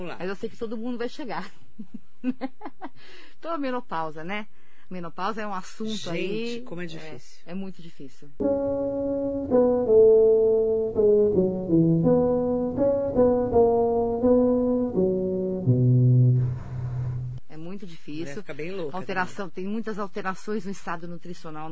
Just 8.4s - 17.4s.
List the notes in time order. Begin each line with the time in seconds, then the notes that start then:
8.40 C#4
9.50 B3
9.86 A3
10.95 G#3
11.35 F#3
11.68 E3
12.03 B3
12.77 C#4
13.15 B3
13.52 A#3
14.21 B3
14.95 F#3
15.65 B2